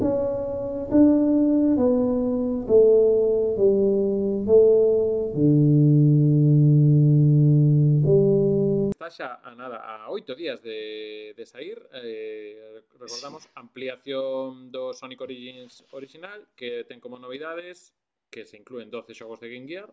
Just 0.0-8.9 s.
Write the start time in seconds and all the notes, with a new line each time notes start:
0.00 C#4
0.90 D4
1.77 B3
2.67 A3
3.57 G3
4.46 A3
5.34 D3
8.05 G3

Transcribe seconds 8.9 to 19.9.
está xa a nada, a oito días de, de sair eh, recordamos sí. ampliación do Sonic Origins original que ten como novidades que se incluen 12 xogos de Game Gear,